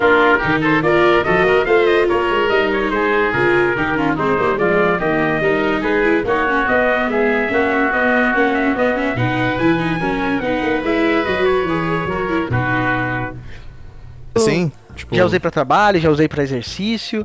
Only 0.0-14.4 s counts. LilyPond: <<
  \new Staff \with { instrumentName = "trumpet" } { \time 4/4 \tempo 4 = 144 ais'4. c''8 d''4 dis''4 | f''8 dis''8 cis''4 dis''8 cis''8 c''4 | ais'2 c''4 d''4 | dis''2 b'4 cis''4 |
dis''4 e''2 dis''4 | fis''8 e''8 dis''8 e''8 fis''4 gis''4~ | gis''4 fis''4 e''4 dis''8 cis''8~ | cis''2 b'2 | }
  \new Staff \with { instrumentName = "oboe" } { \time 4/4 f'4 g'8 a'8 ais'4 a'8 ais'8 | c''4 ais'2 gis'4~ | gis'4 g'8 f'8 dis'4 f'4 | g'4 ais'4 gis'4 fis'4~ |
fis'4 gis'4 fis'2~ | fis'2 b'2 | ais'4 b'2.~ | b'4 ais'4 fis'2 | }
  \new Staff \with { instrumentName = "viola" } { \time 4/4 d'4 dis'4 f'4 fis'4 | f'2 dis'2 | f'4 dis'8 cis'8 c'8 ais8 gis4 | ais4 dis'4. e'8 dis'8 cis'8 |
b2 cis'4 b4 | cis'4 b8 cis'8 dis'4 e'8 dis'8 | cis'4 dis'4 e'4 fis'4 | gis'4 fis'8 e'8 dis'2 | }
  \new Staff \with { instrumentName = "tuba" } { \time 4/4 ais4 dis4 ais4 f8 ais8 | a4 ais8 gis8 g4 gis4 | cis4 dis4 gis8 g8 f4 | dis4 g4 gis4 ais4 |
b4 gis4 ais4 b4 | ais4 b4 b,4 e4 | fis4 b8 ais8 gis4 fis4 | e4 fis4 b,2 | }
>>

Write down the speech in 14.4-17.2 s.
assim? Tipo, Já usei pra trabalho, já usei pra exercício.